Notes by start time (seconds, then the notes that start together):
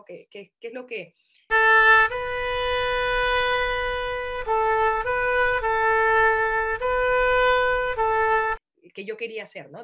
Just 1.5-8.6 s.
1.50 A4
2.10 B4
4.46 A4
5.05 B4
5.61 A4
6.80 B4
7.97 A4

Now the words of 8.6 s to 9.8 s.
que yo quería hacer, ¿no?